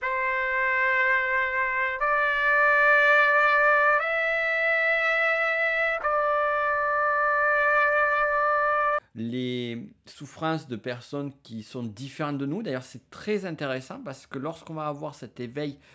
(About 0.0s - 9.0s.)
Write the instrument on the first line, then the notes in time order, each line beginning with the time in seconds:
trumpet
0.02 C5
2.00 D5
3.99 E5
6.02 D5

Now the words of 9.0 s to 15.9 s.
les souffrances de personnes qui sont différentes de nous. D'ailleurs, c'est très intéressant parce que lorsqu'on va avoir cet éveil